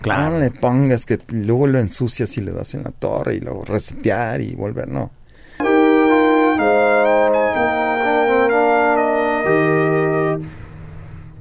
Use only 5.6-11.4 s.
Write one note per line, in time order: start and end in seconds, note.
5.60 6.58 D#4
5.60 6.09 G4
5.60 6.55 A#4
5.60 6.58 G5
6.09 6.56 F4
6.56 7.53 G#3
6.56 7.99 D#4
6.56 7.55 C5
6.56 7.05 F5
7.05 7.29 G5
7.33 7.55 G#5
7.55 9.45 A#3
7.55 10.40 A#4
7.55 8.49 G5
8.04 8.26 D4
8.26 8.50 C4
8.49 9.45 D4
8.49 8.96 F5
8.96 10.39 D#5
9.45 10.40 D#3
9.45 10.40 G4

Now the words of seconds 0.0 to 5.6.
Claro. No le pongas que luego lo ensucias y le das en la torre y luego resetear y volver, no.